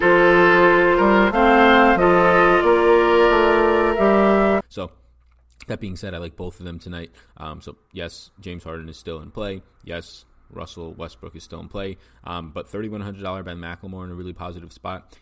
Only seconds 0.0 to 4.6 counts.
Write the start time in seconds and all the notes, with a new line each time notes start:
0.00 F3 F4 A4 C5
0.97 G3 A#4
1.30 A3 C4 C5 F5
1.95 F3 F4 A4 D#5
2.61 A#3 A#4 D5
3.29 A3
3.95 G3 G4 E5